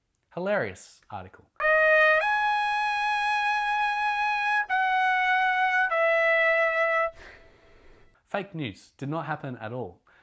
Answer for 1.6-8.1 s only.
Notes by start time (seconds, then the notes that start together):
1.60 D#5
2.20 G#5
4.68 F#5
5.90 E5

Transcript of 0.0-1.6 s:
Hilarious article.